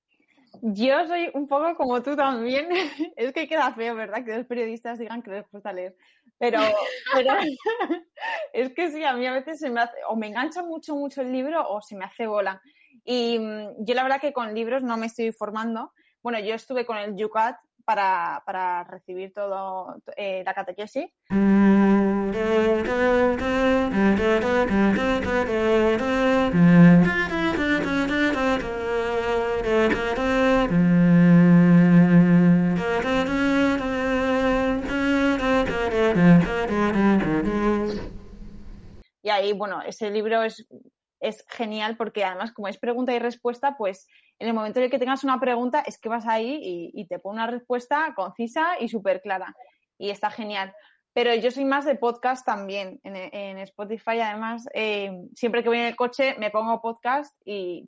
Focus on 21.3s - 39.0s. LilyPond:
\new Staff \with { instrumentName = "cello" } { \time 4/4 \tempo 4 = 115 g2 a4 b4 | c'4 g8 a8 b8 g8 c'8 b8 | a4 c'4 f4 f'8 e'8 | d'8 cis'8 d'8 c'8 ais2 |
a8 ais8 c'4 f2~ | f2 ais8 c'8 cis'4 | c'2 cis'4 c'8 ais8 | a8 f8 ais8 gis8 g8 dis8 gis4 | }